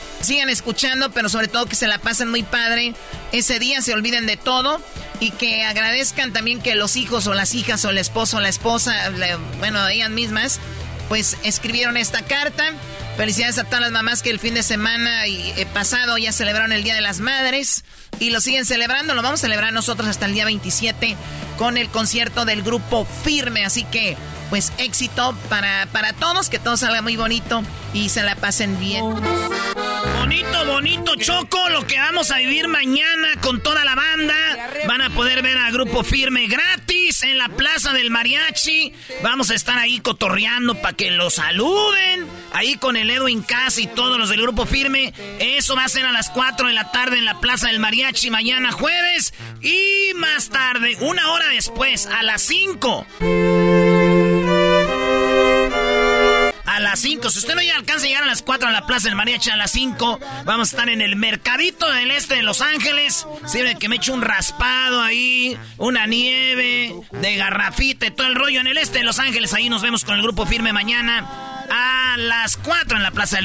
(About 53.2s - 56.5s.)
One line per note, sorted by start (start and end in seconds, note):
53.20 54.85 F3
53.20 54.87 F4
53.20 54.41 A4
53.20 54.46 C5
54.41 54.83 B4
54.41 54.86 D5
54.86 55.69 C4
54.86 55.70 G4
54.86 55.69 C5
54.86 55.69 D#5
55.69 56.51 B3
55.69 56.51 G#4
55.69 56.51 D5
55.69 56.51 F5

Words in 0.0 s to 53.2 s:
sigan escuchando, pero sobre todo que se la pasen muy padre. Ese día se olviden de todo y que agradezcan también que los hijos o las hijas o el esposo o la esposa, bueno, ellas mismas, pues escribieron esta carta. Felicidades a todas las mamás que el fin de semana eh, pasado ya celebraron el Día de las Madres y lo siguen celebrando. Lo vamos a celebrar nosotros hasta el día 27 con el concierto del grupo Firme. Así que, pues éxito para, para todos, que todo salga muy bonito y se la pasen bien. Bonito, bonito, Choco, lo que vamos a vivir mañana con toda la banda. Van a poder ver al grupo Firme gratis en la Plaza del Mariachi. Vamos a estar ahí cotorreando para que lo saluden. Ahí con el Edwin Casa y todos los del grupo Firme. Eso va a ser a las 4 de la tarde en la Plaza del Mariachi mañana jueves. Y más tarde, una hora después, a las 5.